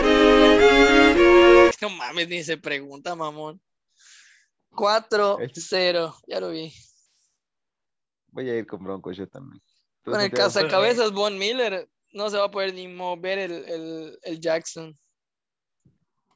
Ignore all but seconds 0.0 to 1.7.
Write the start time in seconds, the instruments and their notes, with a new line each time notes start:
0.00 cello C4, viola D#4, violin G#4 D#5
0.58 viola C#4, cello C#4, violin F5
0.88 viola D#4
1.13 cello A#3, viola F4, violin A#4 C#5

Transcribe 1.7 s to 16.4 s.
no mames, ni se pregunta, mamón. 4-0, ya lo vi. Voy a ir con Broncos yo también. ¿Tú, Con el cazacabezas Von Miller, no se va a poder ni mover el, el, el Jackson.